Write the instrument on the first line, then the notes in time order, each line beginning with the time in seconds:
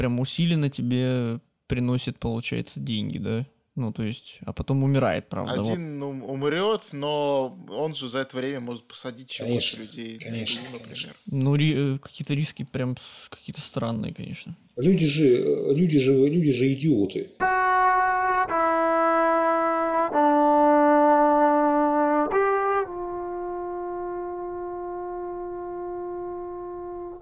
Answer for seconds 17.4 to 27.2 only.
trombone
17.40 F#4
18.49 E4
20.12 D4
22.32 G4
22.85 F4